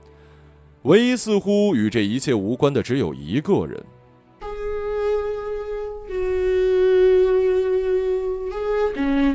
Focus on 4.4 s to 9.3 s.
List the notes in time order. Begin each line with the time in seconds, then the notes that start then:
4.41 G#4
6.09 F#4
8.51 G#4
8.95 C#4